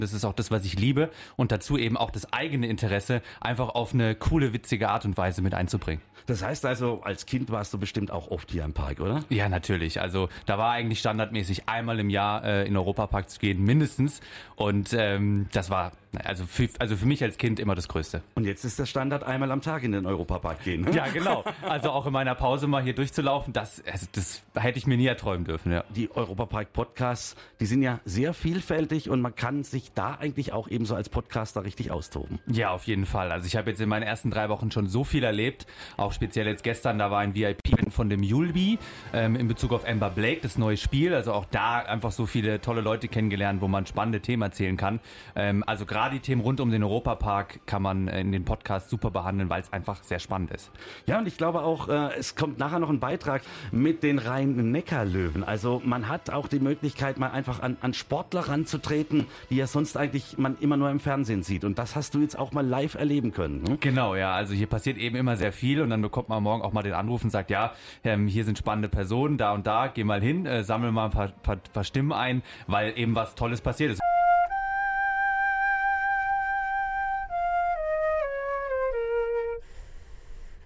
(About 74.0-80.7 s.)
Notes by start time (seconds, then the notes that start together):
74.00 F5
74.48 G5
77.29 F5
77.75 D#5
78.22 C#5
78.69 C5
78.91 A#4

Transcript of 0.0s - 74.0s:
Das ist auch das, was ich liebe. Und dazu eben auch das eigene Interesse einfach auf eine coole, witzige Art und Weise mit einzubringen. Das heißt also, als Kind warst du bestimmt auch oft hier im Park, oder? Ja, natürlich. Also da war eigentlich standardmäßig einmal im Jahr äh, in Europapark zu gehen, mindestens. Und ähm, das war also für, also für mich als Kind immer das Größte. Und jetzt ist der Standard einmal am Tag in den Europapark gehen. Ne? Ja, genau. Also auch in meiner Pause mal hier durchzulaufen, das, also das hätte ich mir nie erträumen dürfen. Ja. Die Europapark-Podcasts, die sind ja sehr vielfältig und man kann sich da eigentlich auch ebenso als Podcaster richtig austoben. Ja, auf jeden Fall. Also ich habe jetzt in meinen ersten drei Wochen schon so viel erlebt. Auch speziell jetzt gestern, da war ein VIP von dem Julbi ähm, in Bezug auf Amber Blake, das neue Spiel. Also auch da einfach so viele tolle Leute kennengelernt, wo man spannende Themen erzählen kann. Ähm, also gerade die Themen rund um den Europapark kann man in den Podcast super behandeln, weil es einfach sehr spannend ist. Ja, und ich glaube auch, äh, es kommt nachher noch ein Beitrag mit den Rhein-Neckar-Löwen. Also man hat auch die Möglichkeit, mal einfach an, an Sportler ranzutreten, die ja sonst eigentlich man immer nur im Fernsehen sieht. Und das hast du jetzt auch mal live erleben können. Ne? Genau, ja. Also hier passiert eben immer sehr viel und dann bekommt man morgen auch mal den Anruf und sagt, ja, ähm, hier sind spannende Personen, da und da, geh mal hin, äh, sammle mal ein paar, paar, paar Stimmen ein, weil eben was Tolles passiert ist.